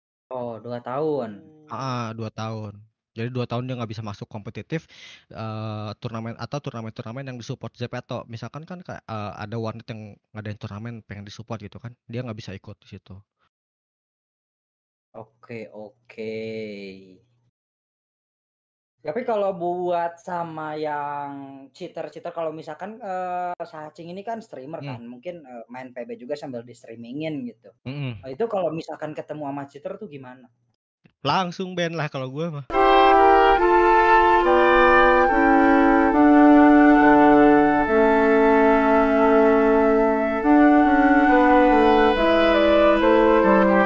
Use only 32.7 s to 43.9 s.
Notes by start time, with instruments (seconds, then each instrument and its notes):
32.70 bassoon E4, clarinet G4, oboe C5, flute G5
33.17 oboe A#4
33.55 bassoon F4, clarinet F4, oboe A4, flute A5
34.42 bassoon B3, oboe D5, flute G5
35.27 bassoon C#4, clarinet E4, oboe A4
36.11 bassoon D4, clarinet D4, flute F#5
37.00 bassoon D3
37.86 bassoon A3, clarinet C#4, flute E5
40.42 bassoon D4, clarinet D4, flute F#5
40.84 bassoon C#4
41.28 bassoon B3, oboe B4
41.70 bassoon A3
42.15 bassoon G#3, clarinet E4, flute E5
42.54 flute D5
43.00 bassoon A3, flute C5
43.42 bassoon G3, oboe A4
43.68 oboe G4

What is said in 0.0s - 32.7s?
Oh, dua tahun. Ah, dua tahun. Jadi dua tahun dia nggak bisa masuk kompetitif eh, turnamen atau turnamen-turnamen yang disupport Zepeto. Misalkan kan kayak eh, ada warnet yang ngadain turnamen pengen disupport gitu kan, dia nggak bisa ikut di situ. Oke, oke. Tapi kalau buat sama yang cheater-cheater kalau misalkan eh Sahacing ini kan streamer Hmm. kan, mungkin eh, main PB juga sambil di streamingin gitu. Mm-mm. Nah, itu kalau misalkan ketemu sama cheater tuh gimana? Langsung ban lah kalau gue mah.